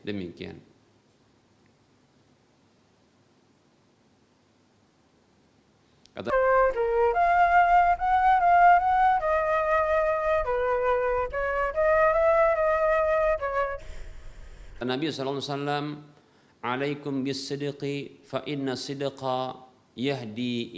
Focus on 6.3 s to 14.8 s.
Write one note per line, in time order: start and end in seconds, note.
6.30 6.72 C5
6.75 7.13 A#4
7.13 7.96 F5
7.98 8.39 F#5
8.39 8.79 F5
8.79 9.19 F#5
9.19 10.44 D#5
10.44 11.28 B4
11.31 11.73 C#5
11.74 12.13 D#5
12.13 12.54 E5
12.54 13.38 D#5
13.39 13.80 C#5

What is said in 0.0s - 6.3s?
demikian. Kata